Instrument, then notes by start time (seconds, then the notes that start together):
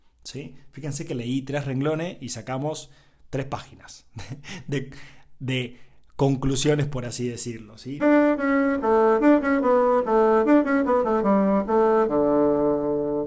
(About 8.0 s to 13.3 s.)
bassoon
8.00 D4
8.37 C#4
8.82 A3
9.20 D4
9.41 C#4
9.61 B3
10.05 A3
10.45 D4
10.64 C#4
10.85 B3
11.04 A3
11.22 G3
11.67 A3
12.07 D3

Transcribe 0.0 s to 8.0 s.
¿sí? Fíjense que leí tres renglones y sacamos tres páginas de, conclusiones, por así decirlo, ¿sí?